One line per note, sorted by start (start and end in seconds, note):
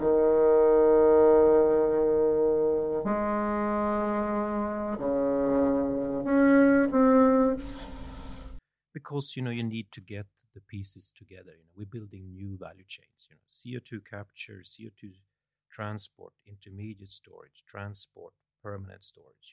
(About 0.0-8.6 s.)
0.00 3.04 D#3
3.04 4.98 G#3
4.98 6.23 C#3
6.23 6.88 C#4
6.91 7.55 C4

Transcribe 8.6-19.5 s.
because you know you need to get the pieces together. You know, we're building new value chains. You know, CO two capture, CO two transport, intermediate storage, transport, permanent storage.